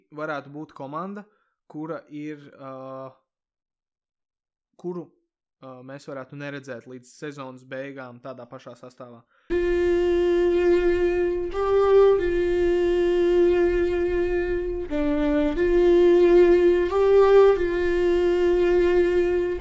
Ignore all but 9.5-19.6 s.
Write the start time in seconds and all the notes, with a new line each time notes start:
9.50 F4
11.52 G4
12.18 F4
14.89 D4
15.56 F4
16.90 G4
17.56 F4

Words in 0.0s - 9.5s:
varētu būt komanda, kura ir, uh, kuru uh, mēs varētu neredzēt līdz sezonas beigām tādā pašā sastāvā.